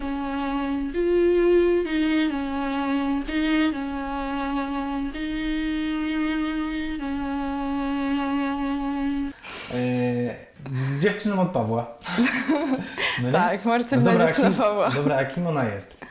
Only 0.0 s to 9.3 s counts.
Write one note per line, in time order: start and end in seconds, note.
0.00 0.92 C#4
0.93 1.85 F4
1.85 2.30 D#4
2.30 3.23 C#4
3.27 3.72 D#4
3.72 5.11 C#4
5.14 6.99 D#4
6.99 9.31 C#4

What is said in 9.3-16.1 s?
Yy, z dziewczyną od Pawła. No tak, Marcelina no dziewczyna kim, Pawła. Dobra, a kim ona jest?